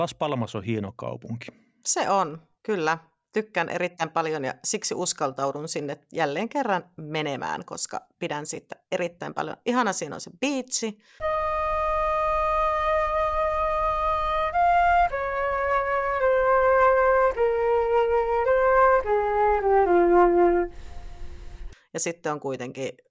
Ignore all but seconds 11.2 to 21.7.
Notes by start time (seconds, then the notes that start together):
11.20 D#5
14.52 F5
15.10 C#5
16.20 C5
17.36 A#4
18.45 C5
19.04 G#4
19.61 G4
19.86 F4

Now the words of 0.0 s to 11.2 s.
Las Palmas on hieno kaupunki. Se on, kyllä. Tykkään erittäin paljon ja siksi uskaltaudun sinne jälleen kerran menemään, koska pidän siitä erittäin paljon. Ihana siinä on se biitsi